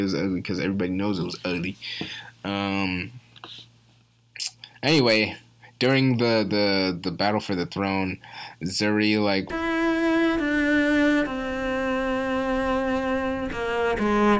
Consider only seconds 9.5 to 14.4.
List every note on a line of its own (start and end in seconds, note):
9.50 10.39 E4
10.39 11.25 D4
11.25 13.49 C4
13.52 13.97 A#3
13.99 14.39 G#3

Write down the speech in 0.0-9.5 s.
it was ugly because everybody knows it was ugly. Um. Anyway, during the the the battle for the throne, Zuri like